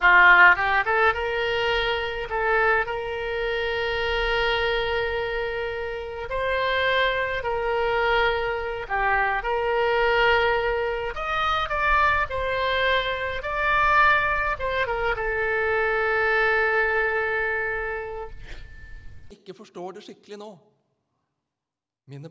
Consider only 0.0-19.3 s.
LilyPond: \new Staff \with { instrumentName = "oboe" } { \time 4/4 \tempo 4 = 105 f'4 g'8 a'8 ais'2 | a'4 ais'2.~ | ais'2. c''4~ | c''4 ais'2~ ais'8 g'8~ |
g'8 ais'2. dis''8~ | dis''8 d''4 c''2 d''8~ | d''4. c''8 ais'8 a'4.~ | a'1 | }